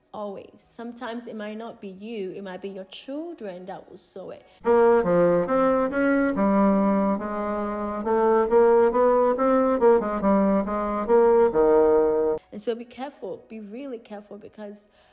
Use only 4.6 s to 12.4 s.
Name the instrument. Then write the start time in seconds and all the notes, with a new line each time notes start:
bassoon
4.64 A#3
5.03 F3
5.47 C4
5.90 C#4
6.35 G3
7.18 G#3
8.03 A3
8.49 A#3
8.91 B3
9.37 C4
9.79 A#3
10.00 G#3
10.21 G3
10.65 G#3
11.06 A#3
11.52 D#3